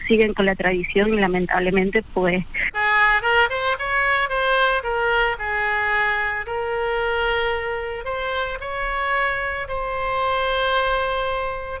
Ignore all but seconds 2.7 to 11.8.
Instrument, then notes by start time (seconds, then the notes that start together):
oboe
2.74 G#4
3.22 A#4
3.49 C5
3.79 C#5
4.29 C5
4.83 A#4
5.39 G#4
6.46 A#4
8.04 C5
8.60 C#5
9.68 C5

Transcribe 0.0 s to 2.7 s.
siguen con la tradición y lamentablemente pues